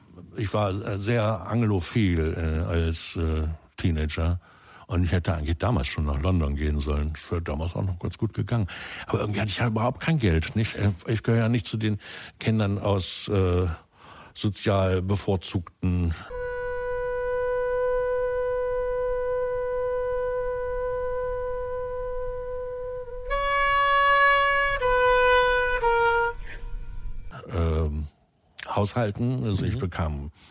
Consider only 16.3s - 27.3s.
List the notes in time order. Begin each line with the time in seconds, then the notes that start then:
16.30 B4
23.29 C#5
24.80 B4
25.81 A#4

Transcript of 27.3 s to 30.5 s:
äh, Haushalten. Also ich mhm. bekam